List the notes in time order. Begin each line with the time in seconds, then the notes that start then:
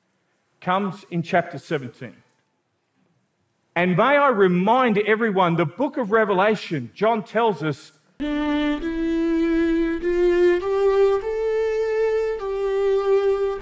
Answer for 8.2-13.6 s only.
8.20 D4
8.81 E4
10.01 F4
10.61 G4
11.22 A4
12.39 G4